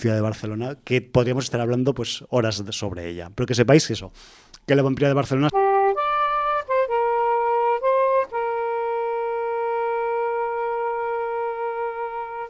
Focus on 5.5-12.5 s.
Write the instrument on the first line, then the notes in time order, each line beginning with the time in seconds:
saxophone
5.52 G4
5.94 D5
6.67 C5
6.87 A#4
7.80 C5
8.31 A#4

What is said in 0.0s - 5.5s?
ciudad de Barcelona, que podríamos estar hablando pues horas sobre ella. Pero que sepáis eso, que La Vampira de Barcelona